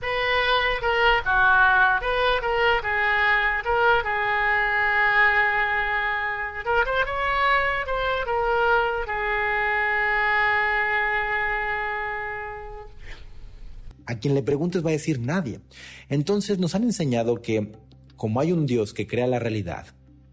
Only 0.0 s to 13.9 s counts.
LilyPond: \new Staff \with { instrumentName = "oboe" } { \time 4/4 \tempo 4 = 149 b'2 ais'4 fis'4~ | fis'4 b'4 ais'4 gis'4~ | gis'4 ais'4 gis'2~ | gis'1~ |
gis'8 ais'8 c''8 cis''2 c''8~ | c''8 ais'2 gis'4.~ | gis'1~ | gis'1 | }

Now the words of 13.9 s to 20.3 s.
A quien le preguntes va a decir nadie. Entonces nos han enseñado que como hay un Dios que crea la realidad,